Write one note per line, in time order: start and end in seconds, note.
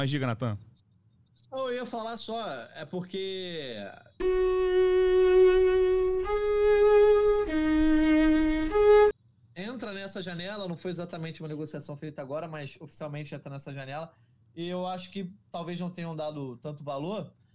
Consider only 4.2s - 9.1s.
4.20 6.24 F#4
6.24 7.47 G#4
7.47 8.69 D#4
8.70 9.11 G#4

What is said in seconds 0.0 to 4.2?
Mas diga, Natan. Eu ia falar só, é porque